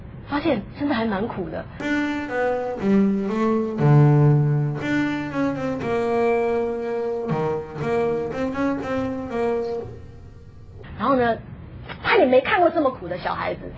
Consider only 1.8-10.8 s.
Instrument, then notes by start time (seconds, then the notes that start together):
double bass
1.80 D4
2.28 B3
2.80 G3
3.29 A3
3.79 D3
4.81 D4
5.31 C#4
5.55 C4
5.82 A#3
7.30 D#3
7.81 A#3
8.32 C4
8.53 C#4
8.82 C4
9.30 A#3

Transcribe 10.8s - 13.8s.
然后呢，他也没看过这么苦的小孩子，